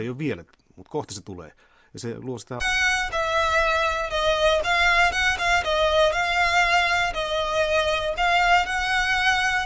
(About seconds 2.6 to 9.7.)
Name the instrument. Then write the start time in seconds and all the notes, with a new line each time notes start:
violin
2.60 F#5
3.12 E5
4.10 D#5
4.64 F5
5.11 F#5
5.38 F5
5.64 D#5
6.12 F5
7.13 D#5
8.17 F5
8.66 F#5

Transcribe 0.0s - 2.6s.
ei ole vielä, mutta kohta se tulee. Ja se luo sitä